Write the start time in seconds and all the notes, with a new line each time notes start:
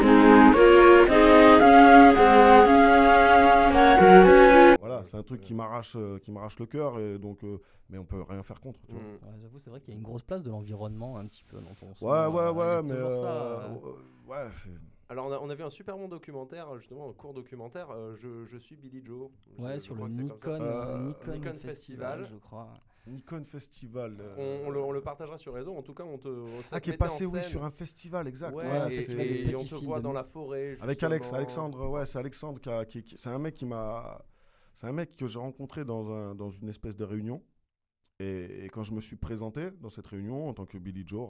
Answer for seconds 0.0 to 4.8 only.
0.00 G#3 C4 D#4 G#4
0.52 A#3 F4 A#4 C#5
1.07 C4 D#4 G#4 D#5
1.59 C#4 F5
2.14 G#3 C4 F#5
2.65 C#4 F5
3.70 A#3 C#5 F#5
3.96 F#3 F#4 A#4
4.23 C#4 B4 G#5
4.52 F4